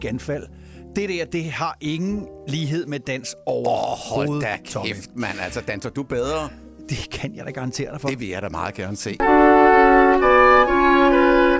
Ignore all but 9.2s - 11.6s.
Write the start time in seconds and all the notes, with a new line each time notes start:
9.20 D4 F#4 A4 F#5
9.71 C#4
10.20 B3 D5 G#5
10.65 C#4 F4 C#5
11.11 B4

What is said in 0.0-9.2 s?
anfald. Det der, det har ingen lighed med dans overhovedet, Hold da Tommy. kæft, mand. Altså, danser du bedre? Det kan jeg da garantere dig for. Det vil jeg da meget gerne se.